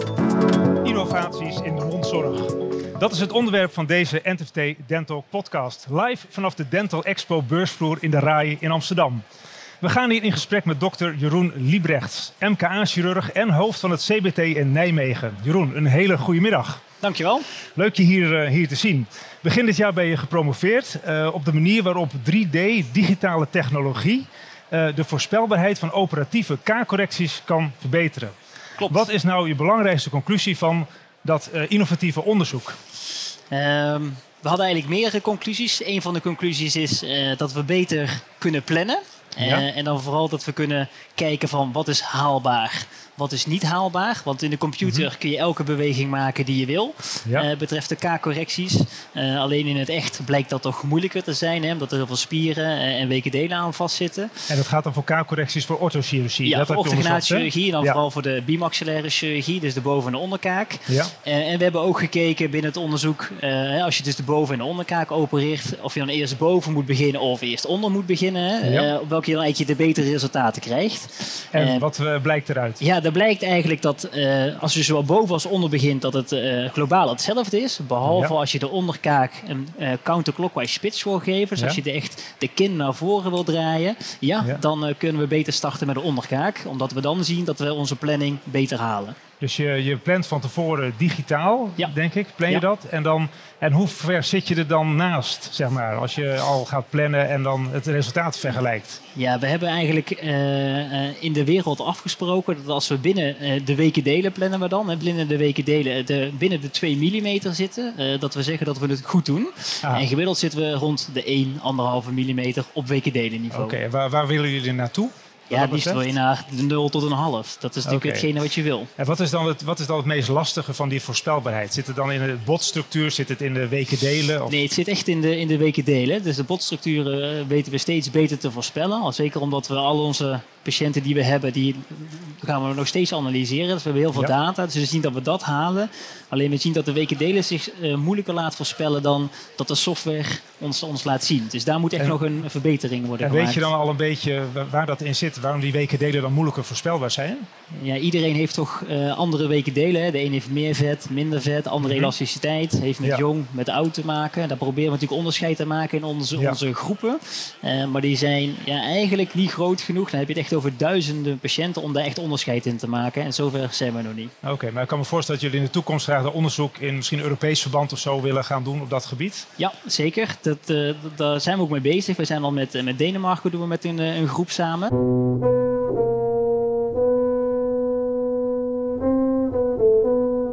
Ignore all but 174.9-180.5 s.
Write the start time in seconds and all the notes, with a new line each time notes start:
174.90 B2
175.41 B3
175.94 A#3
176.94 B3
179.00 C4
179.52 B3
179.78 A3
180.03 B3